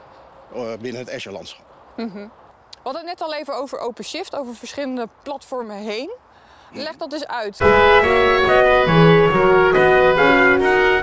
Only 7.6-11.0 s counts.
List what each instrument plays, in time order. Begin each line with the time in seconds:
7.60 double bass G#3, horn G#4, oboe B4, trumpet E5
8.00 double bass A#3, horn F#4, oboe C#5
8.47 double bass B3, trumpet D#5
8.64 oboe B4
8.86 double bass E3, horn G#4, trumpet C#5
9.31 double bass F#3, horn F#4, oboe A#4
9.72 double bass B3, oboe B4, trumpet D#5
10.16 double bass C#4, horn G#4, trumpet F5
10.26 horn F#4
10.59 double bass D#4, oboe A#4, trumpet F#5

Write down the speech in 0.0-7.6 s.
eh, binnen het Azure-landschap. We hadden het net al even over OpenShift, over verschillende platformen heen. Leg dat eens uit.